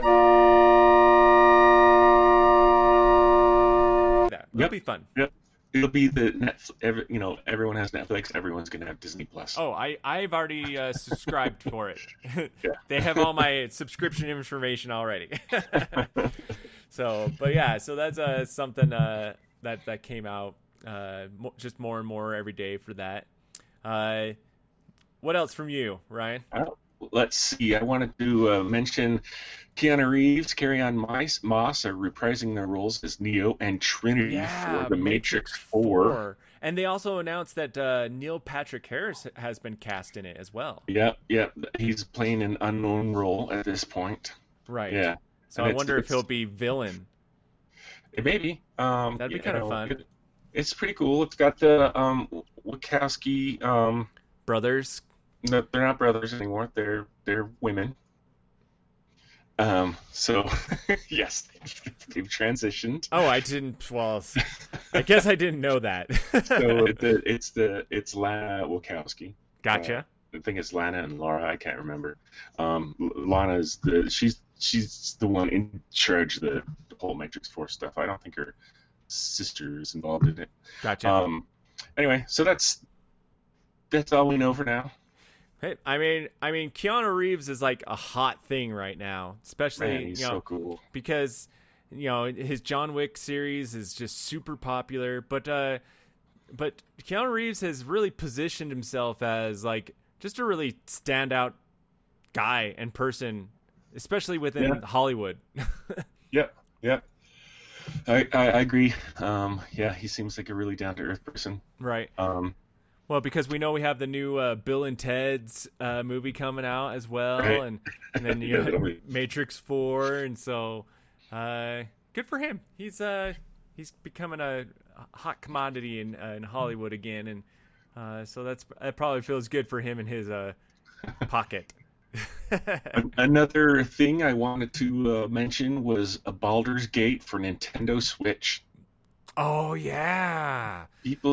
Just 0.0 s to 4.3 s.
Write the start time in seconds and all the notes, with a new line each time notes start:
0.00 A#3 F4 D5 A#5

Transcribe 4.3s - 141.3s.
that it'll be fun. Yep. It'll be the Netflix. Every, you know, everyone has Netflix. Everyone's gonna have Disney Plus. Oh, I I've already uh, subscribed for it. They have all my subscription information already. so, but yeah, so that's uh, something uh, that that came out uh, mo- just more and more every day for that. Uh, what else from you, Ryan? Well, let's see. I wanted to uh, mention Keanu Reeves, Carrie-Anne Moss, Moss are reprising their roles as Neo and Trinity Yeah, for the Matrix, 4. And they also announced that uh, Neil Patrick Harris has been cast in it as well. Yep, yep. He's playing an unknown role at this point. Right. Yeah. So And I wonder if he'll be villain. Maybe. Um, That'd be you kinda fun. it- it's pretty cool. It's got the um, Wachowski. Um, Brothers. No, they're not brothers anymore. They're they're women. Um, so yes, they've transitioned. Oh, I didn't. Well, I guess I didn't know that. So the, it's the it's Lana Wachowski. gotcha. I think it's Lana and Laura. I can't remember. Um, L- Lana's the she's she's the one in charge of the, the whole Matrix Four stuff. I don't think her sister is involved in it. Gotcha. Um, anyway, so that's that's all we know for now. Hey, I mean, I mean, Keanu Reeves is like a hot thing right now, especially Man, you know so cool. because you know his John Wick series is just super popular. But uh, but Keanu Reeves has really positioned himself as like just a really standout guy and person, especially within Yeah. Hollywood. Yep, yep. I, I, I agree. Um, yeah, he seems like a really down to earth person. right. Um, Well, because we know we have the new uh, Bill and Ted's uh, movie coming out as well, Right. and and then you know, Matrix Four, and so uh, good for him. He's uh he's becoming a hot commodity in uh, in Hollywood again, and uh, so that's that probably feels good for him in his uh pocket. Another thing I wanted to uh, mention was a Baldur's Gate for Nintendo Switch. Oh yeah! People